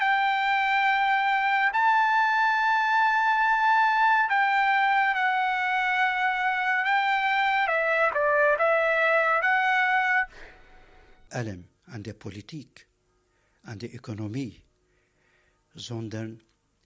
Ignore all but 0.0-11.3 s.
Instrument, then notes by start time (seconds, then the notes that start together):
trumpet
0.00 G5
1.73 A5
4.29 G5
5.14 F#5
6.84 G5
7.67 E5
8.14 D5
8.58 E5
9.41 F#5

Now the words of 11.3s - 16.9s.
allem an der Politik, an der Ökonomie, sondern